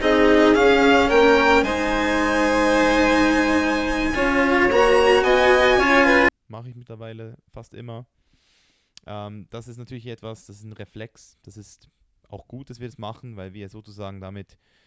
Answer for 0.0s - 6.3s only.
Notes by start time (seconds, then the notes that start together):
0.00 C4 D#4 G#4 D#5
0.54 C#4 F5
1.08 A#3 A#4 G5
1.62 G#3 D#4 C5 G#5
4.14 C#4 F4 C#5
4.70 A#3 F#4 A#5
5.22 B3 D#5 G#5
5.76 C#4 F4 C#5
6.05 B4